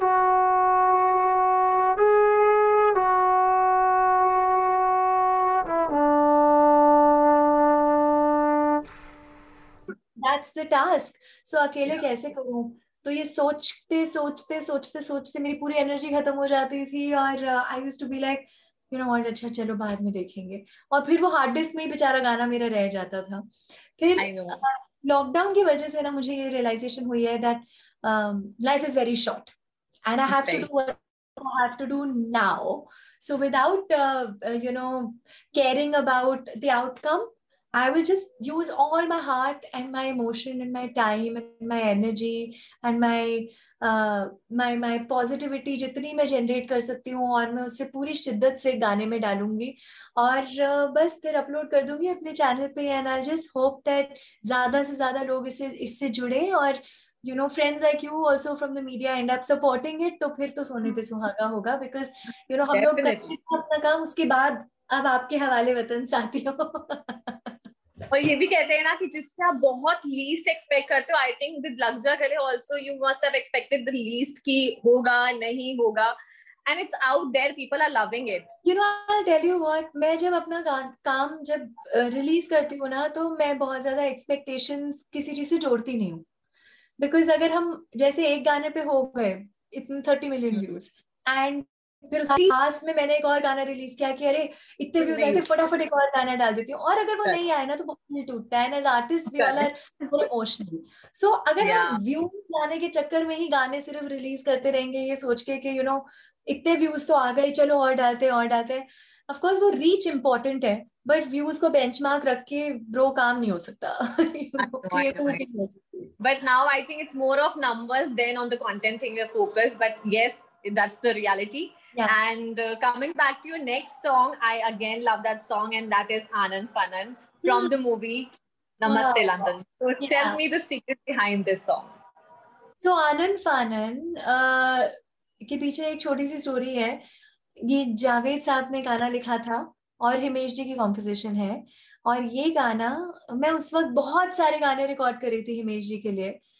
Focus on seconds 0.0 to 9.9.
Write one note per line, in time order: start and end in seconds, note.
0.00 1.97 F#4
1.97 2.95 G#4
2.95 5.65 F#4
5.65 5.89 E4
5.89 8.84 D4